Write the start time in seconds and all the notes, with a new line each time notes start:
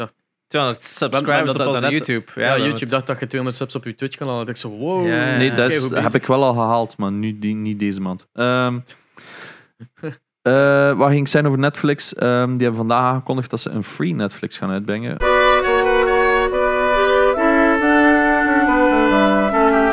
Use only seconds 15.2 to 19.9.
15.20 B3 F#4 B4 D5
15.61 A#3 C#5 F#5
15.83 B4
16.06 C#5
16.50 B3 B4 D5
16.94 G4
17.33 C#4 E4 A4 E5
17.79 D4 F#5
18.45 C#4
18.66 B3 B4
18.90 A3
19.09 G3 E5
19.49 A3 C#4 A4
19.71 G4